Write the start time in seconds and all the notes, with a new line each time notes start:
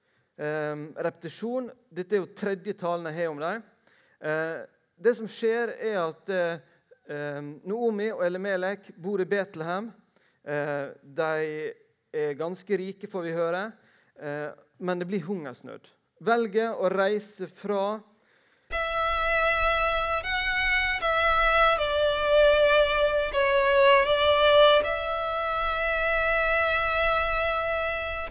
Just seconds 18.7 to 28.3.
18.72 E5
20.23 F#5
21.01 E5
21.78 D5
23.33 C#5
24.05 D5
24.84 E5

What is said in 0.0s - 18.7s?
eh, repetisjon. Dette er jo tredje talen jeg har om dem. Eh, det som skjer, er at eh, Noomi og Elimelek bor i Betlehem. Eh, de er ganske rike, får vi høre. Eh, men det blir hungersnød. velger å reise fra